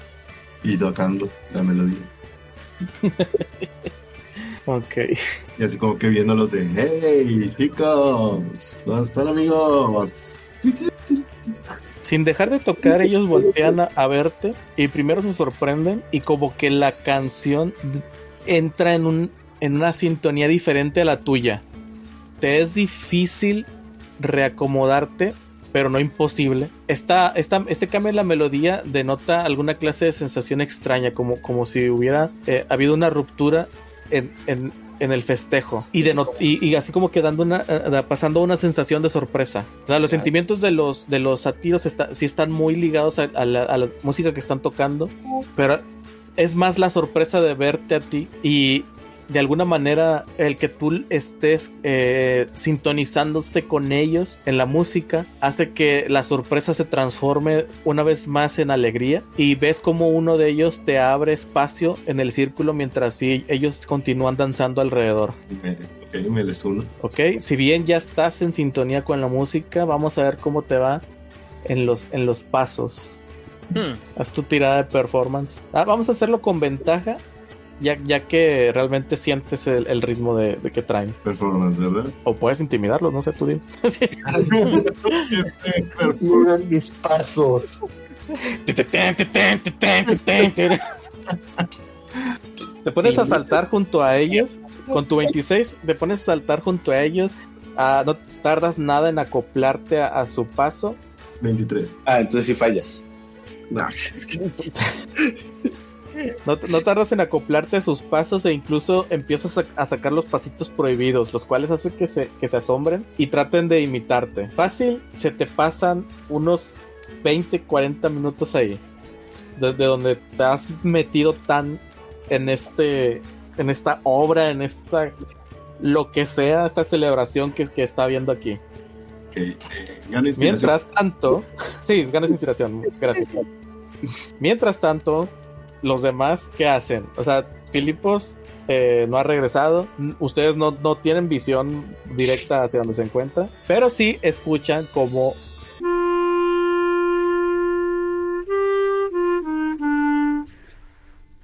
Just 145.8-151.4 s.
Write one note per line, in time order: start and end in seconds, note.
145.80 148.44 F4
148.46 149.11 G4
149.11 149.41 F4
149.41 149.74 D#4
149.78 150.44 D4